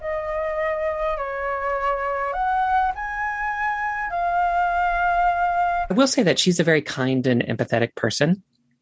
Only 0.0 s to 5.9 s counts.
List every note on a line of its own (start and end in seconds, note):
0.00 1.17 D#5
1.17 2.32 C#5
2.32 2.91 F#5
2.94 4.10 G#5
4.10 5.86 F5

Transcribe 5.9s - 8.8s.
will say that she's a very kind and empathetic person.